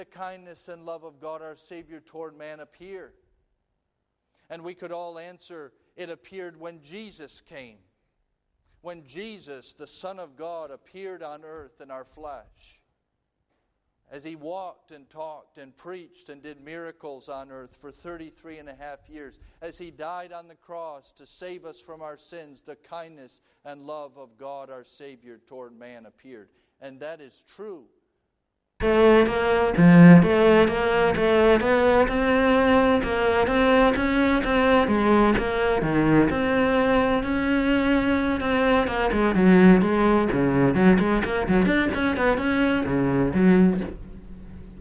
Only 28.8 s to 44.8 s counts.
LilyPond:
\new Staff \with { instrumentName = "cello" } { \time 4/4 \tempo 4 = 128 a4 ais4 f4 a4 | ais4 a4 b4 c'4~ | c'4 ais4 c'4 cis'4 | c'4 gis4 ais4 dis4 |
c'2 cis'2~ | cis'8 c'4 ais8 gis8 fis4 gis8~ | gis8 cis4 fis8 gis8 ais8 fis8 d'8 | cis'8 b8 cis'4 cis4 fis4 | }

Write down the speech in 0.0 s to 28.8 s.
kindness and love of God our Savior toward man appear? And we could all answer, it appeared when Jesus came. When Jesus, the Son of God, appeared on earth in our flesh as he walked and talked and preached and did miracles on earth for 33 and a half years, as he died on the cross to save us from our sins, the kindness and love of God our Savior toward man appeared. And that is true.